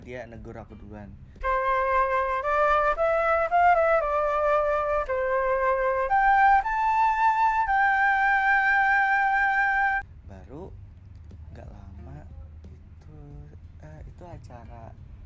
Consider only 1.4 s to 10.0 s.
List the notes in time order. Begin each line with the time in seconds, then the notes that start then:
1.42 C5
2.42 D5
2.96 E5
3.50 F5
3.75 E5
4.00 D5
5.07 C5
6.09 G5
6.63 A5
7.67 G5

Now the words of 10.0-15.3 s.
Baru nggak lama itu uh, itu acara